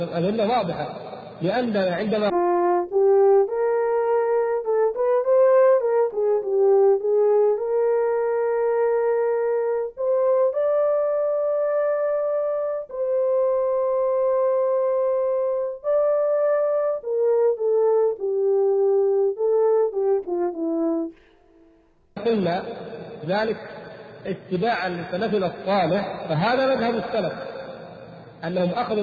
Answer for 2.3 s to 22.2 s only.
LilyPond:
\new Staff \with { instrumentName = "horn" } { \time 4/4 \tempo 4 = 102 f'4 g'4 ais'2 | a'8 b'8 c''4 ais'8 gis'8 g'4 | gis'4 ais'2.~ | ais'4 c''4 d''2~ |
d''2 c''2~ | c''2. d''4~ | d''4 ais'4 a'4 g'4~ | g'4 a'4 g'8 f'8 e'4 | }